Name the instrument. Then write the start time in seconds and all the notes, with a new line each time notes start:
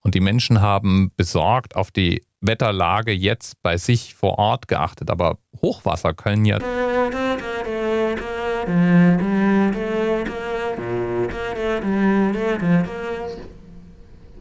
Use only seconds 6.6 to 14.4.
cello
6.60 B3
7.12 C4
7.39 A#3
7.65 A3
8.19 A#3
8.67 F3
9.21 G3
9.73 A3
10.27 A#3
10.78 A#2
11.31 A#3
11.56 A3
11.82 G3
12.34 A3
12.60 F3
12.85 A#3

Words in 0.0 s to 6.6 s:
und die Menschen haben besorgt auf die Wetterlage jetzt bei sich vor Ort geachtet. Aber Hochwasser können ja